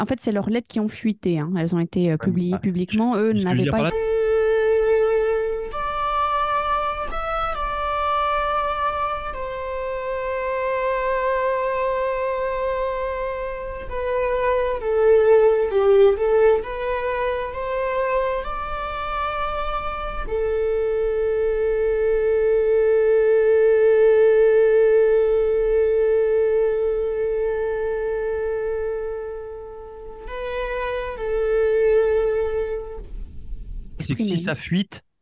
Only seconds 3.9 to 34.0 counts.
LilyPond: \new Staff \with { instrumentName = "viola" } { \time 4/4 \tempo 4 = 66 a'2 d''4. e''8 | d''2 c''2~ | c''2. b'4 | a'4 g'8 a'8 b'4 c''4 |
d''2 a'2~ | a'1~ | a'1~ | a'4 b'4 a'2 | }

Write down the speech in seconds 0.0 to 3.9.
En fait, c'est leurs lettres qui ont fuité. Hein. Elles ont été euh, publiées publiquement. Eux n'avaient pas là.